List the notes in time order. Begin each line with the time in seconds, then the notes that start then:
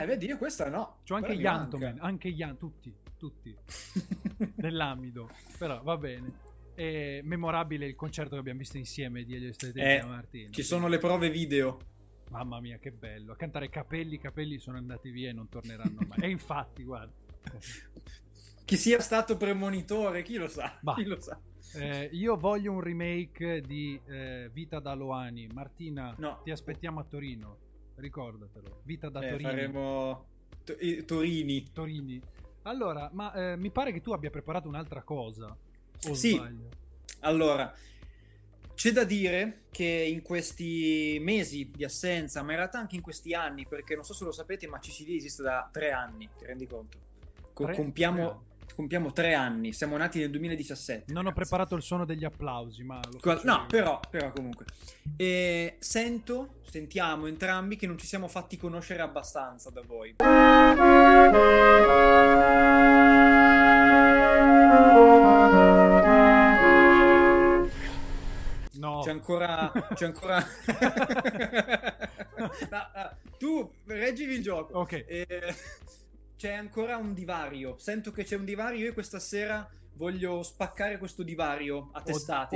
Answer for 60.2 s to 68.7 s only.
60.20 C4 D#4 D#5 G#5
60.75 C#4 F4 C#5 F5
61.03 F#4
61.30 G#3 G#4 C5 D#5
61.82 C#3 C#5 F5
62.39 C#4 G#4
63.88 C#4
64.18 D#5
64.45 F5
64.68 C4
64.93 A#3 A#4
65.22 G#3
65.50 F#3 D#5
66.02 G#3 C4 G#4
66.55 C#3 F4 C#5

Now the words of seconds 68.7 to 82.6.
No. C'è ancora... C'è ancora... No, no, tu reggimi il gioco. Ok. Eh, c'è ancora un divario. Sento che c'è un divario. Io questa sera voglio spaccare questo divario a testate.